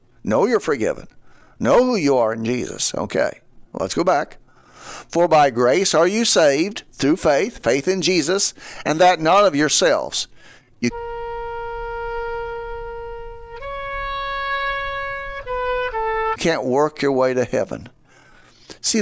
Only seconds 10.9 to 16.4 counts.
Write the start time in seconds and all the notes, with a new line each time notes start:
10.90 A#4
13.60 C#5
15.45 B4
15.92 A4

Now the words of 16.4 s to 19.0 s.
can't work your way to heaven. See,